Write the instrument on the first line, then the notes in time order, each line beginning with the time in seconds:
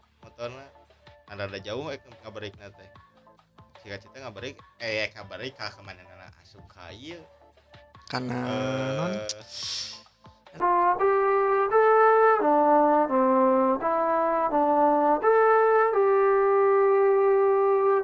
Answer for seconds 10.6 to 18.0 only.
trombone
10.60 F4
10.99 G4
11.70 A4
12.40 D4
13.08 C4
13.81 E4
14.50 D4
15.22 A4
15.93 G4